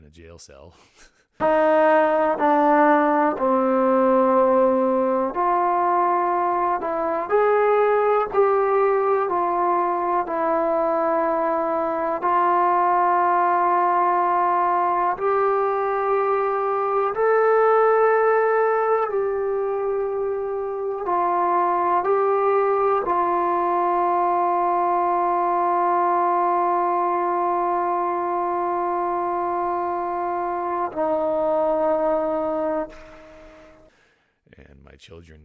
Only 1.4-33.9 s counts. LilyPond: \new Staff \with { instrumentName = "trombone" } { \time 4/4 \tempo 4 = 61 dis'4 d'4 c'2 | f'4. e'8 gis'4 g'4 | f'4 e'2 f'4~ | f'2 g'2 |
a'2 g'2 | f'4 g'4 f'2~ | f'1~ | f'2 dis'2 | }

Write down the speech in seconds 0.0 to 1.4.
a jail cell.